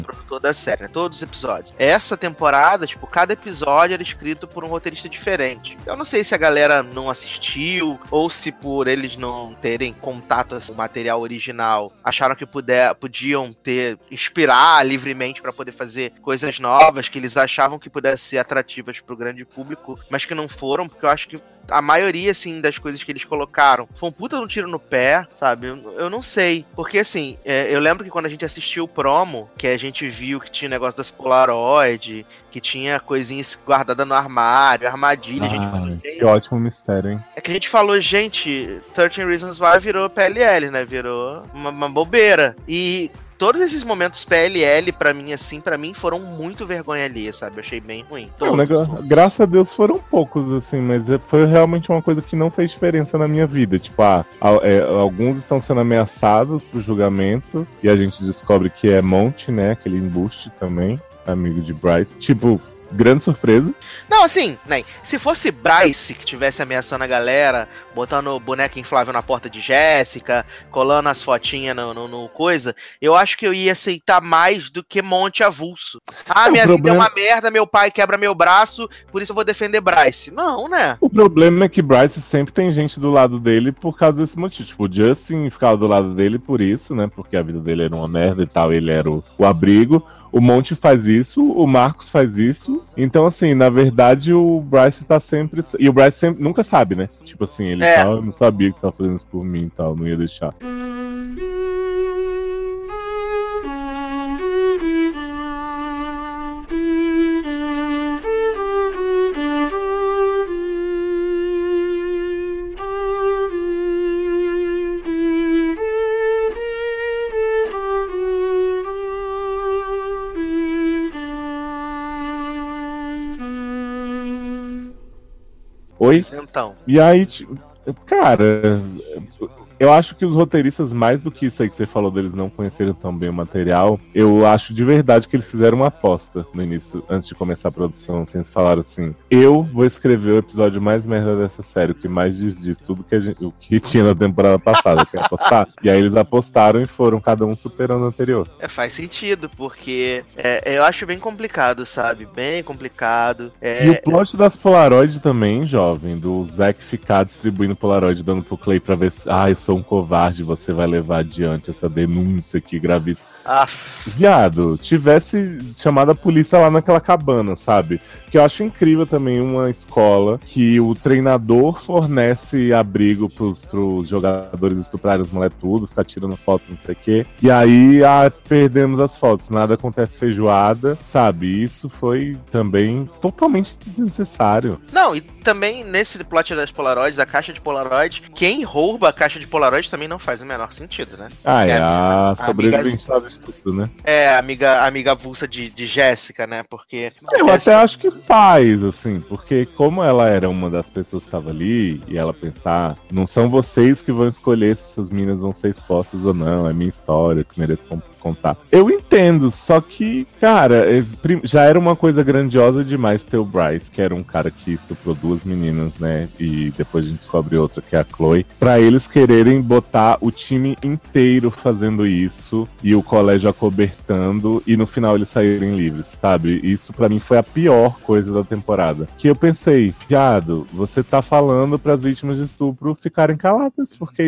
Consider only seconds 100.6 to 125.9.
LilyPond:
\new Staff \with { instrumentName = "viola" } { \time 4/4 \tempo 4 = 79 b4 fis'2 gis'4 | cis'4 fis'8 e'8 d'2 | e'4 d'4 a'8 g'8 fis'8 d'8 | g'4 f'2. |
g'4 f'2 e'4 | a'4 ais'4 a'8 g'8 fis'4 | g'2 e'4 d'4~ | d'2 b2 | }